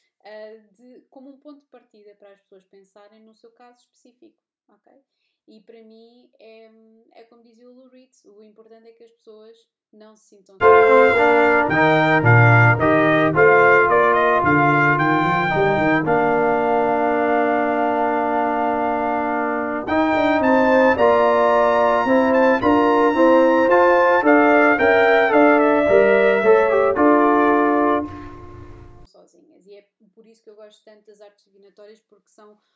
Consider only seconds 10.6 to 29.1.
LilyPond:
<<
  \new Staff \with { instrumentName = "trumpet" } { \time 4/4 \tempo 4 = 110 f''2 g''4 f''4 | dis''4 f''4 d''8 dis''8 f''4 | g''2 f''2~ | f''1~ |
f''4 g''4 a''4 ais''4~ | ais''4. a''8 ais''2 | a''4 f''4 g''4 f''8 e''8~ | e''2 d''2 | }
  \new Staff \with { instrumentName = "horn" } { \time 4/4 c''4 ais'2.~ | ais'4 c''4 ais'2~ | ais'1~ | ais'1~ |
ais'2 c''4 d''4~ | d''4 c''4 ais'4 c''4~ | c''4 d''4 e''4 d''4~ | d''4 cis''4 a'2 | }
  \new Staff \with { instrumentName = "trombone" } { \time 4/4 f'8 c'8 d'4 dis'4 d'4 | g'4 f'2.~ | f'4 dis'4 d'2~ | d'1~ |
d'4 dis'2 f'4~ | f'4 e'4 f'4 c'4 | f'4 a'4 ais'4 a'4 | ais'4 a'8 g'8 f'2 | }
  \new Staff \with { instrumentName = "tuba" } { \time 4/4 a4 ais4 dis4 ais,4 | dis4 a4 ais4 d4 | dis8 f8 g8 dis8 ais2~ | ais1~ |
ais4 dis'8 d'8 c'4 ais4~ | ais4 c'4 d'4 e'4 | f'4 d'4 cis'4 d'4 | g4 a4 d'2 | }
>>